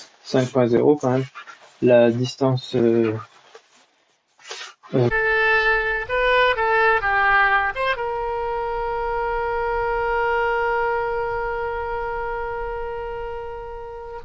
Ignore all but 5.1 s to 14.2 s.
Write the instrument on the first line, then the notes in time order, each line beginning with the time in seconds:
oboe
5.10 A4
6.08 B4
6.55 A4
7.01 G4
7.75 C5
7.96 A#4